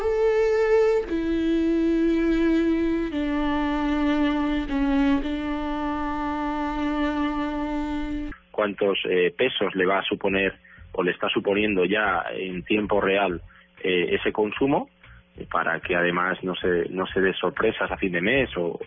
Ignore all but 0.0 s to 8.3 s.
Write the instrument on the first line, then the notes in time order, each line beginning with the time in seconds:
viola
0.00 A4
1.09 E4
3.11 D4
4.69 C#4
5.22 D4